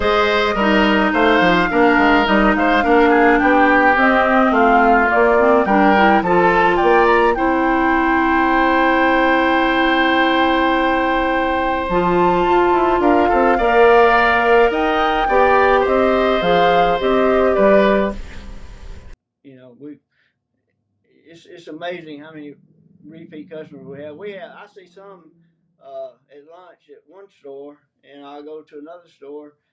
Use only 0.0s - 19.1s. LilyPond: <<
  \new Staff \with { instrumentName = "flute" } { \time 4/4 \tempo 4 = 106 dis''2 f''2 | dis''8 f''4. g''4 dis''4 | f''4 d''4 g''4 a''4 | g''8 ais''8 g''2.~ |
g''1~ | g''4 a''2 f''4~ | f''2 g''2 | dis''4 f''4 dis''4 d''4 | }
  \new Staff \with { instrumentName = "oboe" } { \time 4/4 c''4 ais'4 c''4 ais'4~ | ais'8 c''8 ais'8 gis'8 g'2 | f'2 ais'4 a'4 | d''4 c''2.~ |
c''1~ | c''2. ais'8 a'8 | d''2 dis''4 d''4 | c''2. b'4 | }
  \new Staff \with { instrumentName = "clarinet" } { \time 4/4 gis'4 dis'2 d'4 | dis'4 d'2 c'4~ | c'4 ais8 c'8 d'8 e'8 f'4~ | f'4 e'2.~ |
e'1~ | e'4 f'2. | ais'2. g'4~ | g'4 gis'4 g'2 | }
  \new Staff \with { instrumentName = "bassoon" } { \time 4/4 gis4 g4 a8 f8 ais8 gis8 | g8 gis8 ais4 b4 c'4 | a4 ais4 g4 f4 | ais4 c'2.~ |
c'1~ | c'4 f4 f'8 e'8 d'8 c'8 | ais2 dis'4 b4 | c'4 f4 c'4 g4 | }
>>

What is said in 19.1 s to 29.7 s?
you know, we it's it's amazing how many repeat customers we have. We have I see some uh, at lunch at one store, and I go to another store,